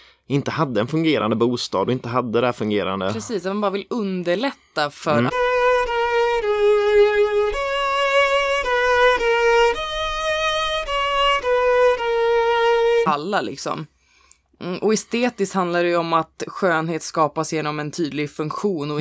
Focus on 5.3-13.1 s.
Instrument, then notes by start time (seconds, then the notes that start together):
violin
5.30 B4
5.86 A#4
6.41 G#4
7.52 C#5
8.63 B4
9.18 A#4
9.74 D#5
10.86 C#5
11.42 B4
11.97 A#4